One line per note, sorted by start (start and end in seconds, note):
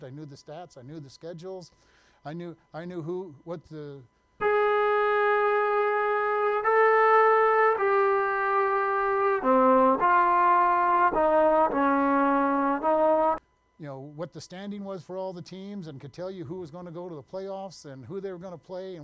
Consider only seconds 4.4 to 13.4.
4.40 6.64 G#4
6.64 7.76 A4
7.77 9.42 G4
9.42 9.98 C4
10.00 11.12 F4
11.14 11.70 D#4
11.70 12.81 C#4
12.81 13.37 D#4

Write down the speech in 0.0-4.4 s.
I knew the stats, I knew the schedules, I knew I knew who what the